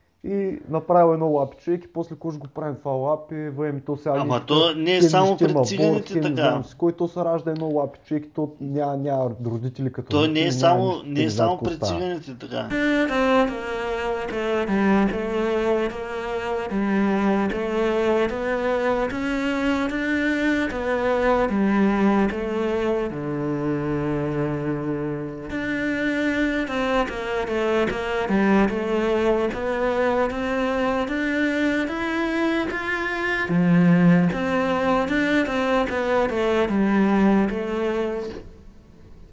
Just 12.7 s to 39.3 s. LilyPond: \new Staff \with { instrumentName = "cello" } { \time 4/4 \tempo 4 = 75 d'8 c'8 ais4 a8 g8 a4 | ais4 g4 a4 b4 | cis'4 d'4 b4 g4 | a4 d2. |
d'4. c'8 ais8 a8 ais8 g8 | a4 b4 c'4 d'4 | e'4 f'4 f4 c'4 | d'8 c'8 b8 a8 g4 a4 | }